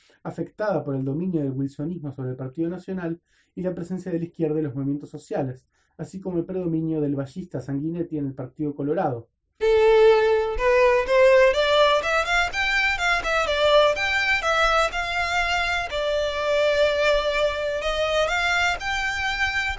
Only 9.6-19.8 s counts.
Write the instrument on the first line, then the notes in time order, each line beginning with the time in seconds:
violin
9.60 A4
10.57 B4
11.06 C5
11.53 D5
12.02 E5
12.25 F5
12.53 G5
12.98 F5
13.23 E5
13.46 D5
13.95 G5
14.41 E5
14.91 F5
15.90 D5
17.81 D#5
18.28 F5
18.80 G5